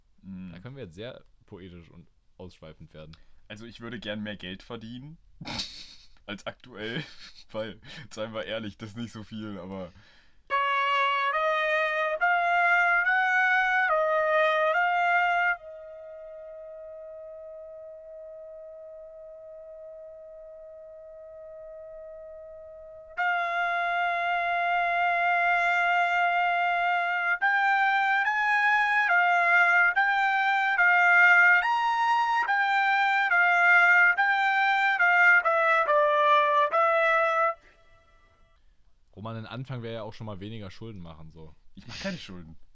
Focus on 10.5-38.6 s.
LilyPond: \new Staff \with { instrumentName = "trumpet" } { \time 4/4 \tempo 4 = 71 cis''4 dis''4 f''4 fis''4 | dis''4 f''4 dis''2~ | dis''1~ | dis''2. f''4~ |
f''1 | g''4 gis''4 f''4 g''4 | f''4 ais''4 g''4 f''4 | g''4 f''8 e''8 d''4 e''4 | }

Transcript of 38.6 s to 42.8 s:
Roman, ein Anfang wäre ja auch schon mal weniger Schulden machen, so. ich mache keine Schulden.